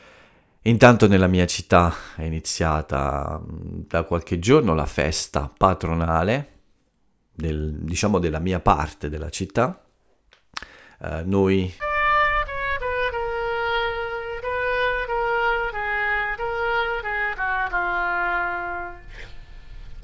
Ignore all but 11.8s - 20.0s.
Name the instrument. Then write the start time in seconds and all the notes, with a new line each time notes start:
oboe
11.80 D5
12.47 C#5
12.80 B4
13.11 A#4
14.42 B4
15.08 A#4
15.72 G#4
16.38 A#4
17.03 G#4
17.37 F#4
17.70 F4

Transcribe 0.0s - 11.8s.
Intanto nella mia città è iniziata mm, da qualche giorno la festa patronale del, diciamo della mia parte della città. Uh, noi